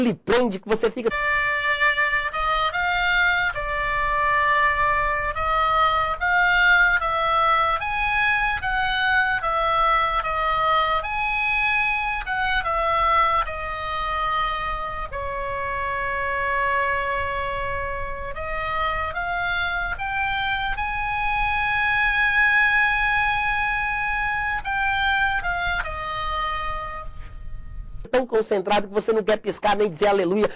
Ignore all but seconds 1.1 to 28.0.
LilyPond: \new Staff \with { instrumentName = "oboe" } { \time 4/4 \tempo 4 = 74 d''4. dis''8 f''4 d''4~ | d''4~ d''16 dis''4 f''4 e''8.~ | e''16 gis''4 fis''4 e''4 dis''8.~ | dis''16 gis''4. fis''8 e''4 dis''8.~ |
dis''4~ dis''16 cis''2~ cis''8.~ | cis''4~ cis''16 dis''4 f''4 g''8.~ | g''16 gis''2.~ gis''8.~ | gis''4 g''4 f''8 dis''4. | }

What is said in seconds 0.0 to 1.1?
lhe prende, que você fica